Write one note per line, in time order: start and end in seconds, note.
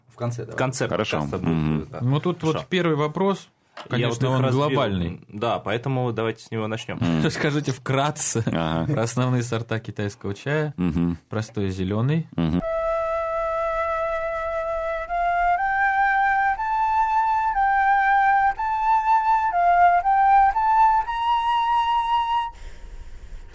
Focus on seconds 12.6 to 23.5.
12.60 15.08 E5
15.08 15.56 F5
15.56 16.56 G5
16.56 17.54 A5
17.54 18.53 G5
18.57 19.52 A5
19.52 20.01 F5
20.02 20.52 G5
20.54 21.03 A5
21.05 22.54 A#5